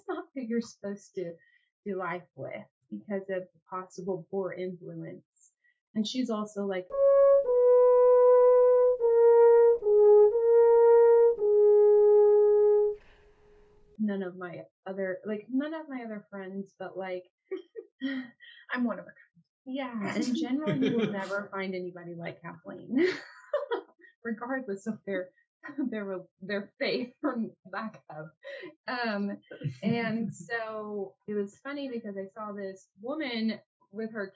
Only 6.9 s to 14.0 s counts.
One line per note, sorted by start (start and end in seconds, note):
6.90 7.43 C#5
7.44 8.99 B4
8.99 9.78 A#4
9.81 10.31 G#4
10.31 11.36 A#4
11.38 12.96 G#4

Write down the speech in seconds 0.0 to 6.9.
not who you're supposed to do life with because of the possible poor influence. And she's also like